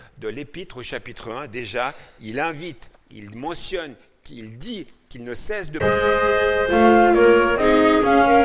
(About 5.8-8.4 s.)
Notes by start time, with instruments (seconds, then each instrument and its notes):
5.80 double bass G#3, viola G#4, clarinet C5, flute D#5
6.67 double bass A3, viola F4, flute F5
7.14 double bass A#3, clarinet A#4, flute C#5
7.56 double bass C4, viola D#4, clarinet G#4, flute D#5
8.02 viola C#4, double bass C#4, flute F5
8.26 clarinet A#4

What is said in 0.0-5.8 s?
l'épître, au chapitre 1, déjà, il invite, il mentionne, qu'il dit qu'il ne cesse de